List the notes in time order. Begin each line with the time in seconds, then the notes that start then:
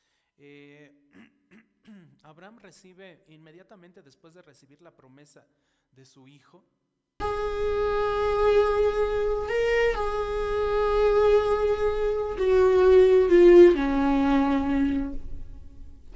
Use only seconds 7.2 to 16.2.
7.20 G#4
9.48 A#4
9.95 G#4
12.38 F#4
13.29 F4
13.75 C#4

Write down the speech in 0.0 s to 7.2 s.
eh, Abraham recibe inmediatamente después de recibir la promesa de su hijo,